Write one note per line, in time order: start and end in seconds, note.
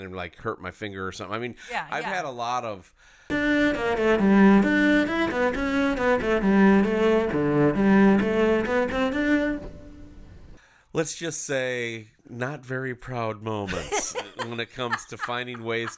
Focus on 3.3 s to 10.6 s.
3.30 3.75 D4
3.75 3.97 A#3
3.97 4.19 A3
4.19 4.63 G3
4.63 5.07 D4
5.07 5.29 E4
5.31 5.53 B3
5.55 5.97 C#4
5.97 6.19 B3
6.21 6.41 A3
6.41 6.84 G3
6.84 7.28 A3
7.32 7.74 D3
7.74 8.19 G3
8.20 8.65 A3
8.65 8.88 B3
8.91 9.12 C4
9.12 9.57 D4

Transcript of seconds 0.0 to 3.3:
and like hurt my finger or something. I mean, Yeah, I've yeah. had a lot of.